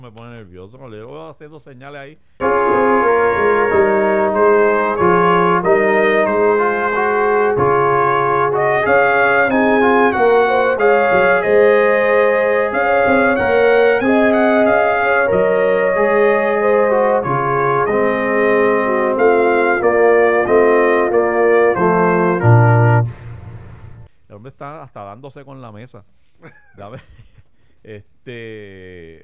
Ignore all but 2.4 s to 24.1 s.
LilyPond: <<
  \new Staff \with { instrumentName = "trumpet" } { \time 4/4 \tempo 4 = 93 cis''2. c''4 | cis''4 dis''4 c''2 | cis''4. dis''8 f''4 gis''4 | fis''4 f''4 dis''2 |
f''4 fis''4 gis''8 fis''8 f''4 | dis''2. cis''4 | dis''2 f''4 d''4 | dis''4 d''4 c''4 ais'4 | }
  \new Staff \with { instrumentName = "horn" } { \time 4/4 gis'4 ais'2 gis'4~ | gis'4 ais'4 gis'2~ | gis'2 cis''4 gis'4 | ais'8 c''8 cis''4 c''2 |
cis''2 dis''4. cis''8~ | cis''2 c''4 gis'4~ | gis'4. fis'8 f'2~ | f'1 | }
  \new Staff \with { instrumentName = "trombone" } { \time 4/4 f'2 dis'2 | f'4 dis'4. f'8 fis'4 | f'4. fis'8 gis'4 dis'8 f'8 | fis'4 gis'2.~ |
gis'4 ais'4 gis'2 | ais'4 gis'4. fis'8 f'4 | c'2. ais4 | c'4 ais4 a4 d'4 | }
  \new Staff \with { instrumentName = "tuba" } { \time 4/4 cis'8 c'8 ais8 gis8 g4 gis4 | f4 g4 gis2 | cis2 cis'4 c'4 | ais4 gis8 fis8 gis2 |
cis'8 c'8 ais4 c'4 cis'4 | fis4 gis2 cis4 | gis2 a4 ais4 | a4 ais4 f4 ais,4 | }
>>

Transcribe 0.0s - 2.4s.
me pone nervioso. Cuando yo veo haciendo señales ahí,